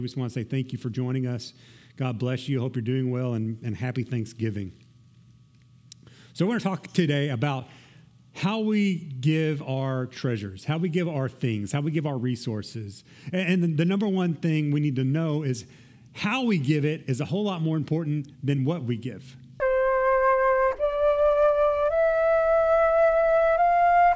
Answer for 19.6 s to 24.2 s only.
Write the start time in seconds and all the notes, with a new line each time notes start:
19.60 C5
20.78 D5
21.90 E5
23.57 F5